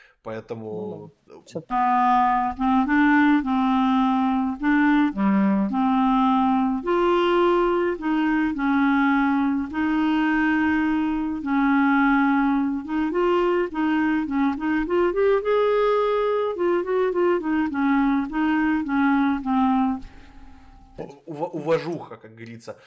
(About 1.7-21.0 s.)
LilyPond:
\new Staff \with { instrumentName = "clarinet" } { \time 4/4 \tempo 4 = 105 b4. c'8 d'4 c'4~ | c'4 d'4 g4 c'4~ | c'4 f'2 dis'4 | cis'2 dis'2~ |
dis'4 cis'2~ cis'8 dis'8 | f'4 dis'4 cis'8 dis'8 f'8 g'8 | gis'2 f'8 fis'8 f'8 dis'8 | cis'4 dis'4 cis'4 c'4 | }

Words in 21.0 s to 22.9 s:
ув- уважуха, как говорится.